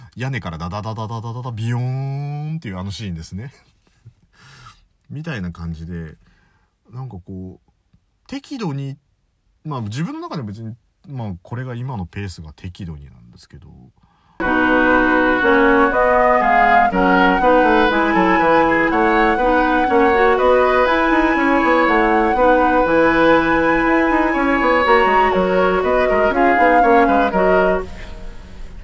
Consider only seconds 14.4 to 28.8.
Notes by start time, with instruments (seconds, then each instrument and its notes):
14.40 bassoon B2, clarinet D#4, oboe F#4, flute B4
15.41 bassoon A#3, clarinet C#4, flute C#5
15.90 bassoon B3, clarinet B3, flute D#5
16.39 bassoon G#3, oboe G#4, flute F5
16.90 bassoon F#3, clarinet C#4, oboe A#4, flute F#5
17.39 bassoon B3, clarinet D#4, oboe B4
17.62 bassoon A3
17.89 bassoon G#3, clarinet E4, flute G#5
18.13 bassoon F#3, oboe A4
18.38 bassoon E3, oboe B4
18.67 oboe G#4
18.89 bassoon A3, oboe C#5, flute F#5
19.36 bassoon B3, clarinet D#4, oboe B4
19.86 bassoon A#3, clarinet C#4, oboe C#5
20.13 clarinet F#4
20.36 bassoon B3, oboe B4, flute D#5
20.85 bassoon E4, clarinet E4, flute G#5
21.10 bassoon D#4
21.35 bassoon C#4, oboe C#5
21.63 bassoon B3
21.87 bassoon A3, flute F#5
22.34 bassoon B3, clarinet D#4, oboe B4
22.85 bassoon E3, clarinet E4, flute G#5
23.85 bassoon E4
24.10 bassoon D#4
24.32 bassoon C#4, oboe C#5
24.60 bassoon B3
24.84 bassoon A#3, clarinet F#4, flute A#5
25.05 bassoon G#3
25.31 bassoon F#3, oboe A#4, flute C#5
25.83 bassoon B3, oboe B4, flute D#5
26.09 bassoon G#3, oboe A#4
26.29 bassoon C#4, clarinet F4, oboe G#4, flute F5
26.55 bassoon B3, clarinet D#4
26.80 bassoon A#3, clarinet C#4, oboe C#5
27.07 bassoon G#3, oboe B4
27.31 bassoon F#3, clarinet F#4, oboe A#4, flute D#5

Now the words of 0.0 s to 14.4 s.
う、屋根からダダダダダダダダビヨーンっていうあのシーンですね。みたいな感じで、なんかこう、適度に、まあ自分の中では別に、まあこれが今のペースが適度になんですけど、